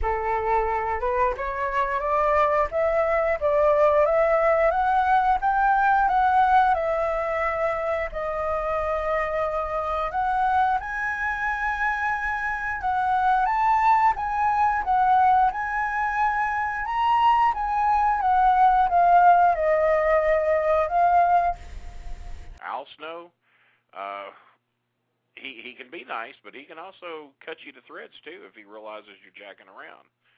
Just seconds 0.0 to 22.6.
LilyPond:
\new Staff \with { instrumentName = "flute" } { \time 4/4 \tempo 4 = 89 a'4. b'8 cis''4 d''4 | e''4 d''4 e''4 fis''4 | g''4 fis''4 e''2 | dis''2. fis''4 |
gis''2. fis''4 | a''4 gis''4 fis''4 gis''4~ | gis''4 ais''4 gis''4 fis''4 | f''4 dis''2 f''4 | }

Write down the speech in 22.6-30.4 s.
Al Snow, he he can be nice, but he can also cut you to threads too if he realizes you're jacking around.